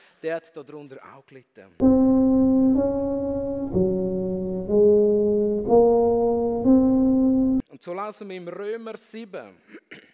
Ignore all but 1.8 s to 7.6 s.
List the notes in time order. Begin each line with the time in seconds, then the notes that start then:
1.80 C4
2.75 C#4
3.73 F#3
4.68 G#3
5.68 A#3
6.64 C4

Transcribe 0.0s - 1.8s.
der hat darunter auch gelitten.